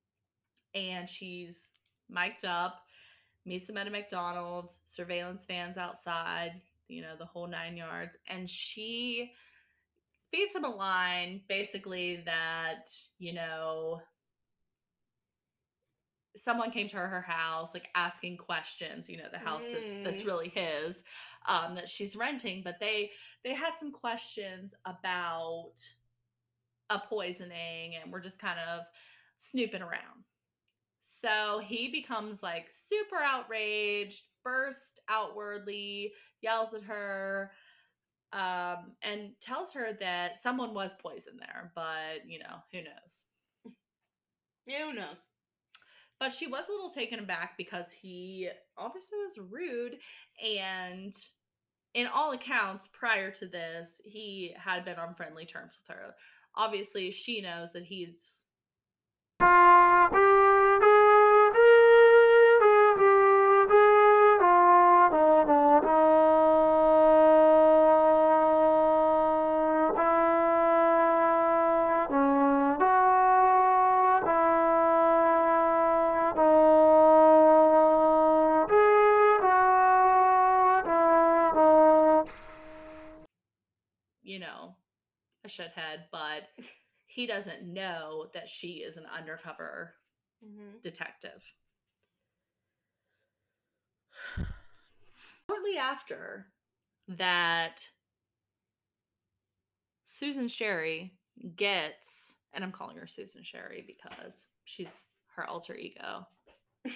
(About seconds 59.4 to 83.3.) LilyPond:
\new Staff \with { instrumentName = "trombone" } { \time 4/4 \tempo 4 = 84 f'4 g'4 gis'4 ais'4~ | ais'8 gis'8 g'4 gis'4 f'4 | dis'8 d'8 dis'2.~ | dis'2~ dis'8. e'4~ e'16~ |
e'4.~ e'16 cis'4 fis'4~ fis'16~ | fis'8. e'2. dis'16~ | dis'2. gis'4 | fis'2 e'4 dis'4 | }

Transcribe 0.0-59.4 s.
And she's mic'd up, meets him at a McDonald's, surveillance vans outside, you know, the whole nine yards. And she feeds him a line basically that, you know, someone came to her, her house like asking questions you know the house that's that's mm. really his um that she's renting but they they had some questions about a poisoning and we're just kind of snooping around. So he becomes like super outraged, bursts outwardly, yells at her, um, and tells her that someone was poisoned there, but you know, who knows? Yeah, who knows? But she was a little taken aback because he obviously was rude and in all accounts prior to this, he had been on friendly terms with her obviously she knows that he's